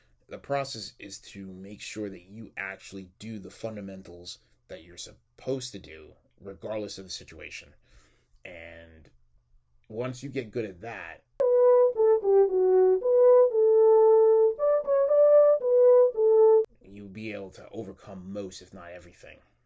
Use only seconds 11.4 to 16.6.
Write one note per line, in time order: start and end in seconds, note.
11.40 11.92 B4
11.95 12.21 A4
12.22 12.48 G4
12.48 13.00 F#4
13.01 13.50 B4
13.50 14.55 A4
14.58 14.84 D5
14.84 15.08 C#5
15.08 15.60 D5
15.60 16.13 B4
16.14 16.65 A4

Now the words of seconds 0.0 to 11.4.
The process is to make sure that you actually do the fundamentals that you're supposed to do, regardless of the situation. And once you get good at that,